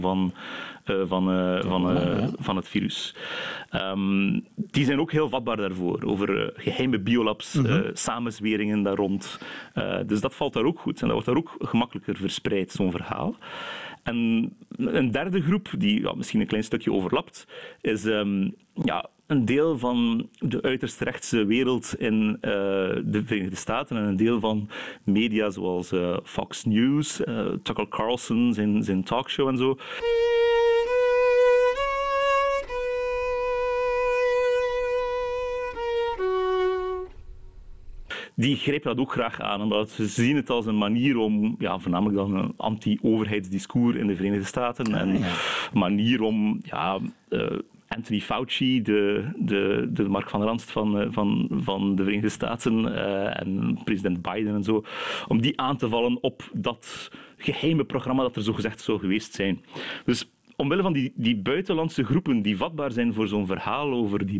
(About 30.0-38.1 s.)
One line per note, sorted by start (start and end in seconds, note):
30.00 30.86 A#4
30.86 31.74 B4
31.74 32.63 C#5
32.68 35.74 B4
35.74 36.17 A#4
36.17 37.05 F#4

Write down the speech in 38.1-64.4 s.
die grijpen dat ook graag aan, omdat ze zien het als een manier om, ja, voornamelijk dan een anti-overheidsdiscours in de Verenigde Staten en een manier om ja, Anthony Fauci, de, de, de Mark van Ranst van, eh, van, van de Verenigde Staten eh, en president Biden en zo, om die aan te vallen op dat geheime programma dat er zo gezegd zou geweest zijn. Dus omwille van die, die buitenlandse groepen die vatbaar zijn voor zo'n verhaal over die